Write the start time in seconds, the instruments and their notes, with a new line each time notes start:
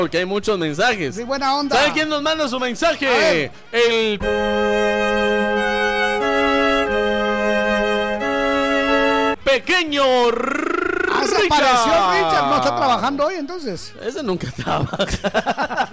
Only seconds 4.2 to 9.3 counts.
4.20 cello G#3, horn G#4, clarinet C5, violin D#5
5.55 violin F#5
6.19 cello C#4, clarinet C#5, violin E5
6.85 cello G#3, clarinet C5, violin D#5
8.19 cello C#4, clarinet C#5, violin E5
8.87 horn A4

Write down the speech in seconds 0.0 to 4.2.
porque hay muchos mensajes. Sí, buena onda. ¿Sabe quién nos manda su mensaje? El